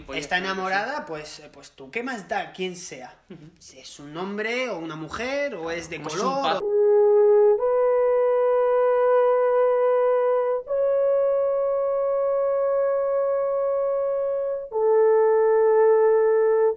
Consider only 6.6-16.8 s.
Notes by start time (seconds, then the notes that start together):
6.60 G#4
7.58 B4
10.66 C#5
14.72 A4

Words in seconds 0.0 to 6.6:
está enamorada, pues, eh, pues tú, ¿qué más da quién sea? Si es un hombre o una mujer, o es de Como es color, un pato,